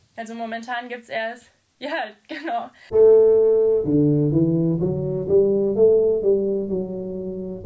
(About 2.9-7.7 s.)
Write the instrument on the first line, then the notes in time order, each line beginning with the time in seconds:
tuba
2.91 A3
3.84 D3
4.31 E3
4.80 F#3
5.28 G3
5.75 A3
6.22 G3
6.68 F#3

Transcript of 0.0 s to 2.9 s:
Also momentan gibt es erst, ja, genau.